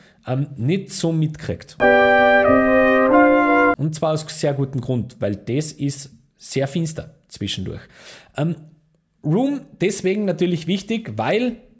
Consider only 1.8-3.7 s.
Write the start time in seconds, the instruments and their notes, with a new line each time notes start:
1.80 tuba B3, trombone G4, horn D5, trumpet G5
2.43 tuba C4, trumpet D#5
2.63 horn C5
3.08 tuba D4, trombone F4, trumpet F5
3.45 horn B4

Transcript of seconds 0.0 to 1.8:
ähm, nicht so mitkriegt.